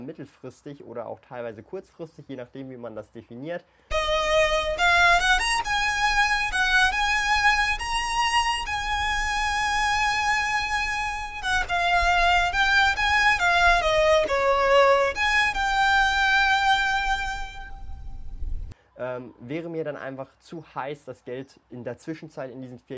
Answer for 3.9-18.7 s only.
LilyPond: \new Staff \with { instrumentName = "violin" } { \time 4/4 \tempo 4 = 139 dis''2 f''4 fis''8 ais''8 | gis''2 fis''4 gis''4~ | gis''4 ais''2 gis''4~ | gis''1~ |
gis''4. fis''8 f''2 | g''4 gis''4 f''4 dis''4 | cis''2 gis''4 g''4~ | g''1 | }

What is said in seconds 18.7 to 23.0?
Ähm, wäre mir dann einfach zu heiß, das Geld in der Zwischenzeit in diesen vier